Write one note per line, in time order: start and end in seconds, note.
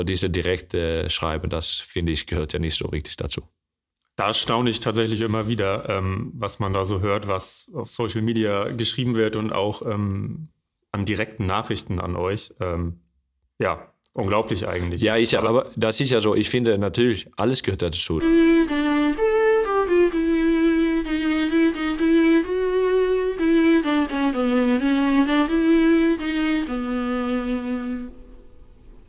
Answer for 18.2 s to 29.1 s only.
18.20 18.67 E4
18.68 19.15 D4
19.17 19.64 A4
19.64 19.87 G4
19.87 20.11 F4
20.12 21.05 E4
21.05 21.50 D#4
21.50 21.73 E4
21.74 21.97 D#4
21.99 22.43 E4
22.43 23.37 F#4
23.38 23.83 E4
23.83 24.07 D4
24.09 24.33 C#4
24.33 24.79 B3
24.79 25.26 C#4
25.26 25.48 D4
25.48 26.18 E4
26.19 26.65 D#4
26.67 28.08 B3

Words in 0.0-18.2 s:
diese direkte Schreiben, das finde ich, gehört ja nicht so richtig dazu. Da staune ich tatsächlich immer wieder, ähm, was man da so hört, was auf Social Media geschrieben wird und auch ähm, an direkten Nachrichten an euch. Ähm, ja, Unglaublich eigentlich. Ja, ich, aber, aber das ist ja so, ich finde natürlich, alles gehört dazu.